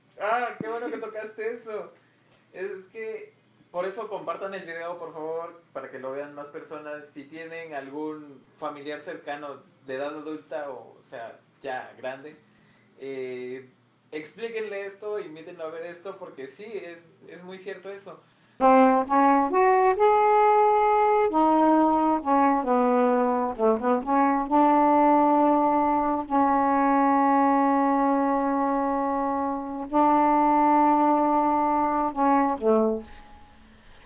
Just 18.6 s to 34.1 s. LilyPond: \new Staff \with { instrumentName = "saxophone" } { \time 4/4 \tempo 4 = 133 c'4 cis'4 fis'4 gis'4~ | gis'2 dis'2 | cis'4 b2 a8 b8 | cis'4 d'2.~ |
d'4 cis'2.~ | cis'1~ | cis'4 d'2.~ | d'2 cis'4 a4 | }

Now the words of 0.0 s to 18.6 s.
Ah, qué bueno que tocaste eso. Es que, por eso compartan el video, por favor, para que lo vean más personas. Si tienen algún familiar cercano de edad adulta o, o sea, ya grande, eh, explíquenle esto, invítenlo a ver esto, porque sí, es, es muy cierto eso.